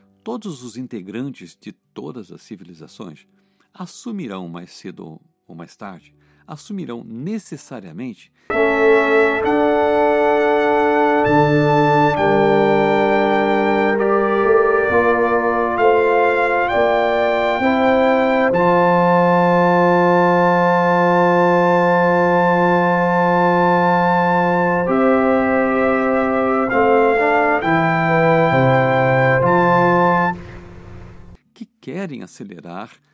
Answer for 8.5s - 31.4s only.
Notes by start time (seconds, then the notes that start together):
8.50 A3 C#4 A4 E5
9.41 D4 F#5
11.24 D3 A5
12.16 G3 A#4 G5
13.98 G4 D5
14.43 A3
14.89 A#3 F4
15.77 A3 C5 F5
16.68 A#3 D5 G5
17.59 C4 E4 C5
18.51 F3 F4 A5
24.86 C4 G4 E5
26.69 A3 C4 F5
27.16 D4
27.61 E3 E4 G5
28.07 B4
28.51 C3 C5
29.41 F3 F4 A5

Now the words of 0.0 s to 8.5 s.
todos os integrantes de todas as civilizações assumirão mais cedo ou mais tarde, assumirão necessariamente